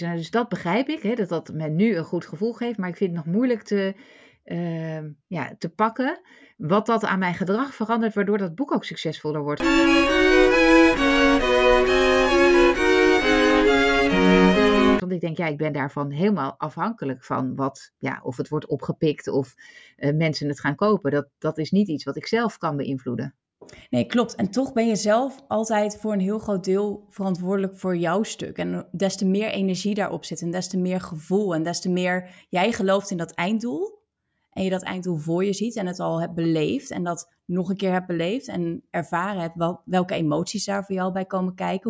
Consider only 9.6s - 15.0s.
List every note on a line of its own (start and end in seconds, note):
9.60 10.06 C#4
9.60 10.05 E4
9.60 10.30 C#5
9.60 9.86 A5
9.86 10.08 G#5
10.06 10.51 D#4
10.06 10.53 F#4
10.06 10.51 F#5
10.30 10.96 B4
10.51 10.96 E4
10.51 10.94 E4
10.51 10.95 G#5
10.94 11.40 A#3
10.94 11.39 C#4
10.94 11.40 C#5
10.94 11.39 F#5
11.39 11.85 B3
11.39 12.29 F#4
11.39 11.85 B4
11.39 11.84 D#5
11.86 12.31 C4
11.86 12.27 D#5
11.86 12.74 G#5
12.27 12.76 C#4
12.27 12.74 F4
12.27 12.49 C#5
12.52 12.75 B4
12.74 13.21 D#4
12.74 13.20 F#4
12.74 13.21 A#4
12.74 13.64 F#5
13.21 13.65 C4
13.21 13.67 D#4
13.21 14.09 G#4
13.66 14.10 C#4
13.66 14.52 C#4
13.66 14.08 F5
14.08 14.55 F#3
14.08 14.54 A#4
14.08 14.98 D#5
14.52 14.99 G#3
14.52 14.97 C4
14.52 14.77 G#4
14.77 14.99 F#4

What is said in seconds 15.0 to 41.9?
Want ik denk, ja, ik ben daarvan helemaal afhankelijk van wat, ja, of het wordt opgepikt of uh, mensen het gaan kopen. Dat, dat is niet iets wat ik zelf kan beïnvloeden. Nee, klopt. En toch ben je zelf altijd voor een heel groot deel verantwoordelijk voor jouw stuk. En des te meer energie daarop zit en des te meer gevoel en des te meer jij gelooft in dat einddoel. En je dat einddoel voor je ziet en het al hebt beleefd en dat nog een keer hebt beleefd en ervaren hebt welke emoties daar voor jou bij komen kijken,